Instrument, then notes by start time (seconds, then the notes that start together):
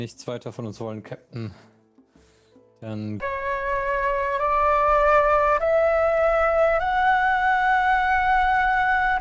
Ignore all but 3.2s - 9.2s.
flute
3.20 C#5
4.39 D5
5.59 E5
6.79 F#5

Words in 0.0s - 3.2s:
nichts weiter von uns wollen, Captain, dann